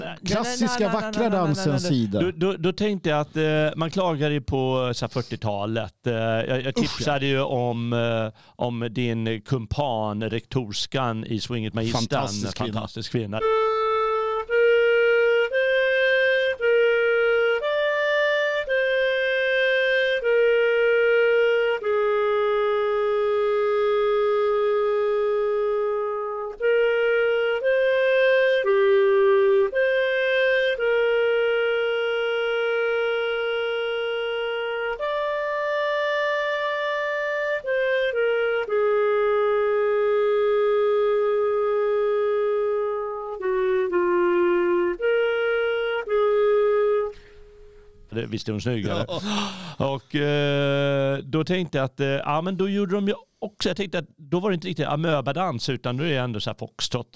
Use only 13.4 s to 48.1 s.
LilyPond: \new Staff \with { instrumentName = "clarinet" } { \time 4/4 \tempo 4 = 57 a'4 ais'4 c''4 ais'4 | d''4 c''4. ais'4. | gis'1~ | gis'8 ais'4 c''4 g'4 c''8~ |
c''8 ais'2.~ ais'8~ | ais'8 d''2~ d''8 c''8 ais'8 | gis'1~ | gis'8 fis'8 f'4 ais'4 gis'4 | }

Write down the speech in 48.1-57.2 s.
det, visst är hon snyggare. Ja. Och eh, då tänkte jag att, ja men då gjorde de ju också, jag tänkte att då var det inte riktigt amöbadans utan nu är det ändå så här foxtrot